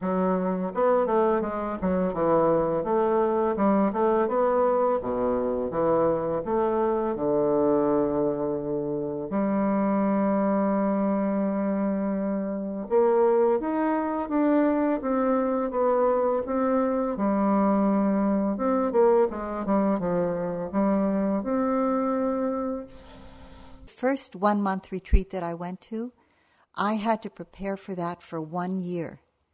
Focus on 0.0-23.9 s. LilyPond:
\new Staff \with { instrumentName = "bassoon" } { \time 4/4 \tempo 4 = 84 fis4 b8 a8 gis8 fis8 e4 | a4 g8 a8 b4 b,4 | e4 a4 d2~ | d4 g2.~ |
g2 ais4 dis'4 | d'4 c'4 b4 c'4 | g2 c'8 ais8 gis8 g8 | f4 g4 c'2 | }